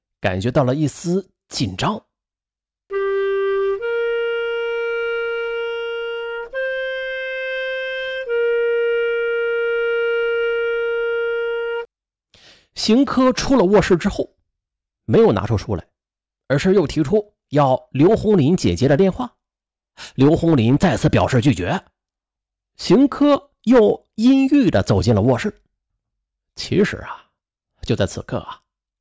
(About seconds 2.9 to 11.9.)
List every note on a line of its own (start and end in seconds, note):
2.90 3.78 G4
3.78 6.47 A#4
6.52 8.26 C5
8.26 11.84 A#4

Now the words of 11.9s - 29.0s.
邢科出了卧室之后，没有拿出书来，而是又提出要刘红林姐姐的电话。刘红林再次表示拒绝。邢科又阴郁地走进了卧室。其实啊，就在此刻啊，